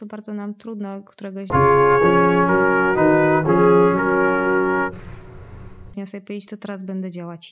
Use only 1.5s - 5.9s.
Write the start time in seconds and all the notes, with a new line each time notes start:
1.50 C#3 F4 G#4 C#5
2.01 F3 C#4
2.47 F#3 F#4 A#4
2.95 D#3 D#4 B4
3.44 F3 C#4 G#4
3.91 F#3 F#4 A#4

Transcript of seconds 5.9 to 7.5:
dnia sobie powiedzieć, to teraz będę działać